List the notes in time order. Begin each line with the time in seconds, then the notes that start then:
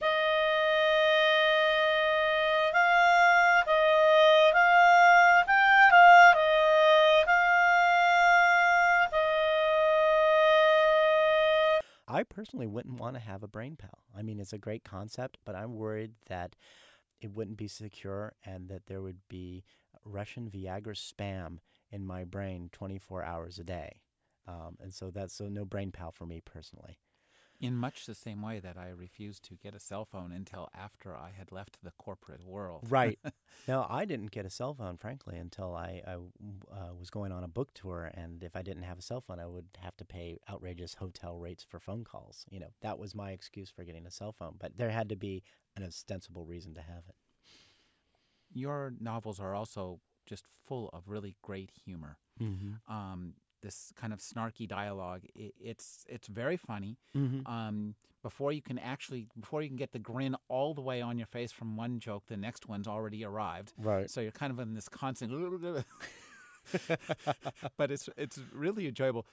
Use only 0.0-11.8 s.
0.01 D#5
2.73 F5
3.66 D#5
4.53 F5
5.47 G5
5.90 F5
6.34 D#5
7.26 F5
9.11 D#5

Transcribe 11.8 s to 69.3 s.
I personally wouldn't want to have a brain pal. I mean, it's a great concept, but I'm worried that it wouldn't be secure and that there would be Russian Viagra spam in my brain 24 hours a day. Um, and so that's so no brain pal for me personally. In much the same way that I refused to get a cell phone until after I had left the corporate world. Right. no, I didn't get a cell phone, frankly, until I, I uh, was going on a book tour. And if I didn't have a cell phone, I would have to pay outrageous hotel rates for phone calls. You know, that was my excuse for getting a cell phone. But there had to be an ostensible reason to have it. Your novels are also just full of really great humor. Mm-hmm. Um, this kind of snarky dialogue. It, it's it's very funny. Mm-hmm. Um, before you can actually before you can get the grin all the way on your face from one joke, the next one's already arrived. Right. So you're kind of in this constant. but it's it's really enjoyable.